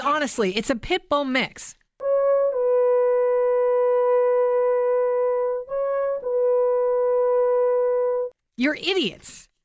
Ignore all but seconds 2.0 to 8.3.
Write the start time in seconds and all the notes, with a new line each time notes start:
2.00 C#5
2.52 B4
5.67 C#5
6.22 B4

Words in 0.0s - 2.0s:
Honestly, it's a pit bull mix.